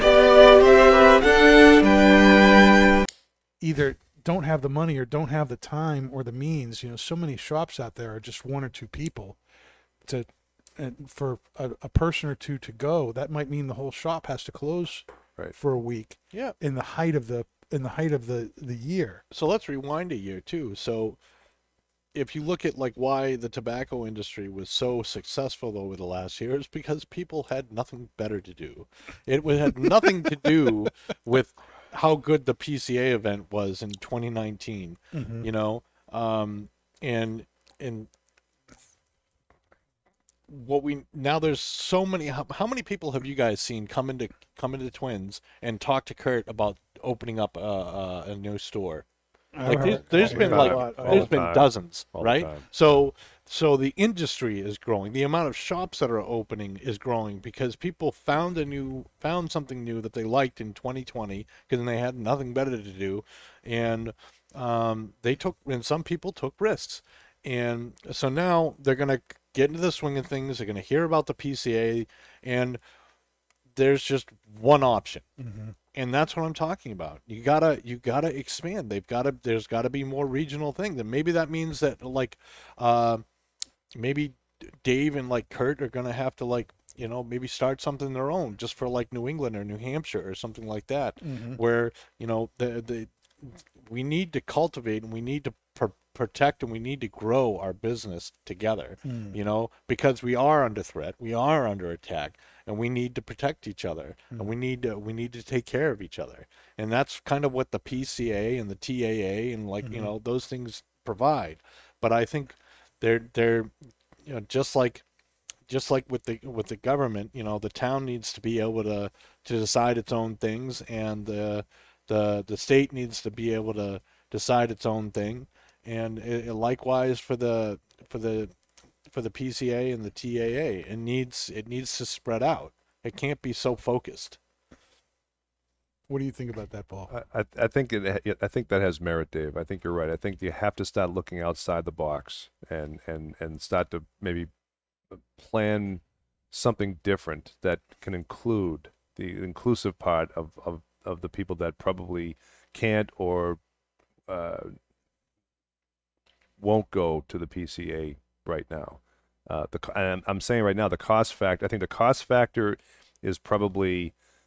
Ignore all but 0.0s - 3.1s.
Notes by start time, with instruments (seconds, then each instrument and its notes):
0.00 cello B3, viola G4, violin D5
0.60 cello C4, violin C5 E5
0.91 violin B4
1.21 cello D4, viola D4, violin A4 F#5
1.82 cello G3, violin B4 G5